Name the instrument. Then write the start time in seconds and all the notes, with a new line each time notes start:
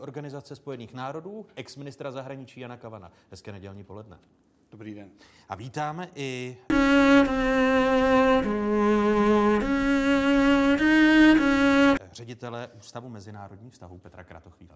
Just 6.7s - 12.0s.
cello
6.70 C#4
7.25 C4
8.43 G#3
9.61 C#4
10.78 D#4
11.37 C#4